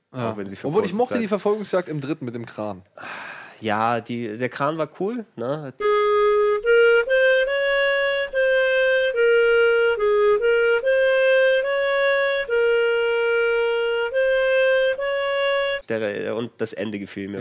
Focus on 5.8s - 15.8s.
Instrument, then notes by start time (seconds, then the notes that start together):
clarinet
5.80 G#4
6.63 A#4
7.06 C5
7.46 C#5
8.32 C5
9.14 A#4
9.97 G#4
10.39 A#4
10.82 C5
11.63 C#5
12.48 A#4
14.11 C5
14.97 C#5